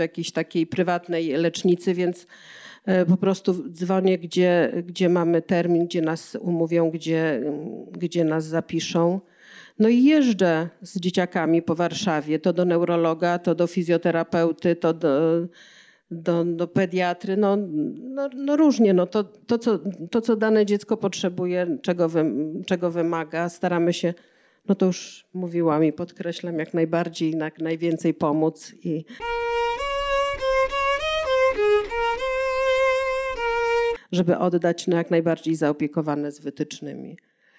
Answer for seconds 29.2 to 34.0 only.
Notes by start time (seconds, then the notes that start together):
29.20 A#4
29.78 C#5
30.39 C5
30.69 C#5
30.99 D#5
31.24 C5
31.55 G#4
31.89 A#4
32.17 C5
33.35 A#4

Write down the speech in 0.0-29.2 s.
w jakiejś takiej prywatnej lecznicy, więc E, po prostu dzwonię, gdzie, gdzie mamy termin, gdzie nas umówią, gdzie, gdzie nas zapiszą. No i jeżdżę z dzieciakami po Warszawie, to do neurologa, to do fizjoterapeuty, to do, do, do pediatry, no, no, no, różnie. No to, to, co, to, co dane dziecko potrzebuje, czego, wy, czego wymaga, staramy się, no to już mówiłam i podkreślam, jak najbardziej, jak najwięcej pomóc i